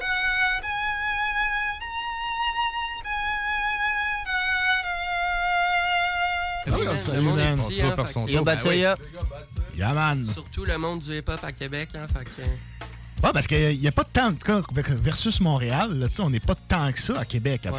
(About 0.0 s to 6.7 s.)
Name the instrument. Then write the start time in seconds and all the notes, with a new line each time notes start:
violin
0.00 F#5
0.62 G#5
1.80 A#5
3.04 G#5
4.25 F#5
4.83 F5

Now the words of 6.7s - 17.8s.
Ben oui, Ah, man, on le salue, le monde est man. petit, On se hein, faire fait son tour. Ben. Yeah, man. Surtout le monde du hip-hop à Québec. Hein, fait que, Ouais, parce qu'il n'y a pas de temps, en tout cas, versus Montréal, là, tu sais, on n'est pas tant que ça à Québec à Ouais.